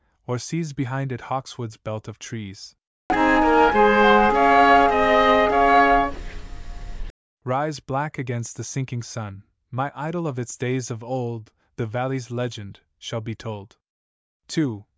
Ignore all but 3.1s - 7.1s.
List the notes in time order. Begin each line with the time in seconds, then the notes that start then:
3.10 C4 D#4 G#4 G#5
3.42 A#3 A#4
3.72 G#3 G#4 C5
4.01 F#5
4.31 C#4 C#5 F5
4.89 C4 D#5
5.49 C#4 C#5 F5